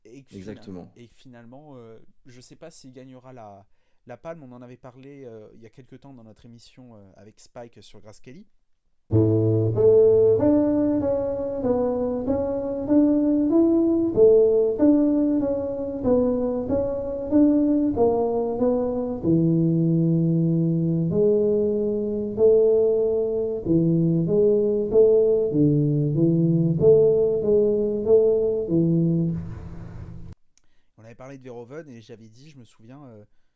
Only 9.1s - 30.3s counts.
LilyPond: \new Staff \with { instrumentName = "tuba" } { \time 4/4 \tempo 4 = 95 a,4 a4 d'4 cis'4 | b4 cis'4 d'4 e'4 | a4 d'4 cis'4 b4 | cis'4 d'4 ais4 b4 |
e2. gis4~ | gis4 a2 e4 | gis4 a4 d4 e4 | a4 gis4 a4 e4 | }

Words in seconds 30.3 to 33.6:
On avait parlé de Verhoeven et j'avais dit, je me souviens,